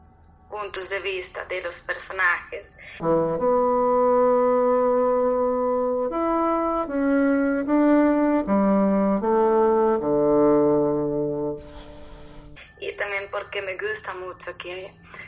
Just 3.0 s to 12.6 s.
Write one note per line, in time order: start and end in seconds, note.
3.00 3.38 E3
3.38 6.10 B3
6.10 6.87 E4
6.87 7.65 C#4
7.65 8.43 D4
8.46 9.21 G3
9.21 9.98 A3
10.00 11.56 D3